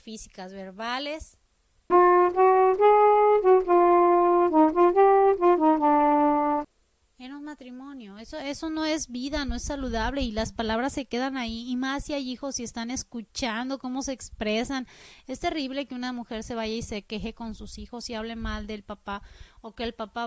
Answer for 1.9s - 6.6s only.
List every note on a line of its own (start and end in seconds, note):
1.90 2.32 F4
2.33 2.76 F#4
2.78 3.40 G#4
3.40 3.62 F#4
3.64 4.50 F4
4.50 4.71 D#4
4.72 4.92 F4
4.92 5.35 G4
5.36 5.57 F4
5.57 5.78 D#4
5.78 6.64 D4